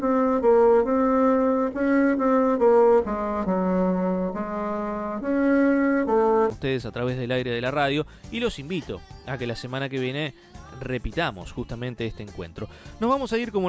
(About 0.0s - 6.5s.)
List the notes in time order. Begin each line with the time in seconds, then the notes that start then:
0.00 C4
0.41 A#3
0.83 C4
1.74 C#4
2.17 C4
2.58 A#3
3.05 G#3
3.45 F#3
4.33 G#3
5.20 C#4
6.06 A3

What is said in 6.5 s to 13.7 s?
ustedes a través del aire de la radio y los invito a que la semana que viene repitamos justamente este encuentro. Nos vamos a ir como